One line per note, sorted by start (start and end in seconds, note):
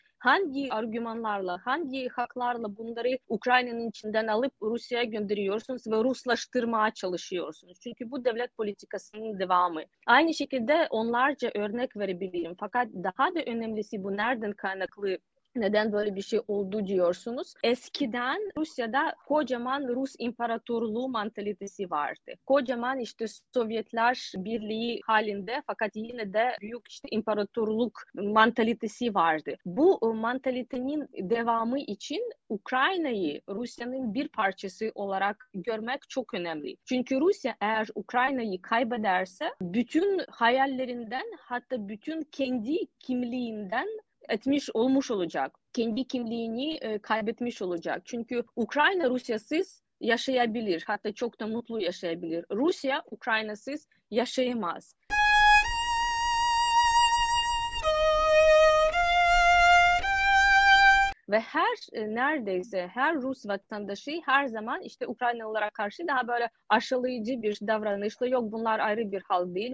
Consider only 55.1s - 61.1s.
55.10 55.64 G#5
55.64 57.82 A#5
57.82 58.91 D#5
58.92 60.01 F5
60.02 61.11 G5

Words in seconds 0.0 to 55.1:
hangi argümanlarla, hangi haklarla bunları Ukrayna'nın içinden alıp Rusya'ya gönderiyorsunuz ve Ruslaştırmaya çalışıyorsunuz? Çünkü bu devlet politikasının devamı. Aynı şekilde onlarca örnek verebilirim. Fakat daha da önemlisi bu nereden kaynaklı neden böyle bir şey oldu diyorsunuz. Eskiden Rusya'da kocaman Rus imparatorluğu mantalitesi vardı. Kocaman işte Sovyetler Birliği halinde fakat yine de büyük işte imparatorluk mantalitesi vardı. Bu mantalitenin devamı için Ukrayna'yı Rusya'nın bir parçası olarak görmek çok önemli. Çünkü Rusya eğer Ukrayna'yı kaybederse bütün hayallerinden hatta bütün kendi kimliğinden etmiş olmuş olacak. Kendi kimliğini e, kaybetmiş olacak. Çünkü Ukrayna Rusyasız yaşayabilir. Hatta çok da mutlu yaşayabilir. Rusya Ukraynasız yaşayamaz.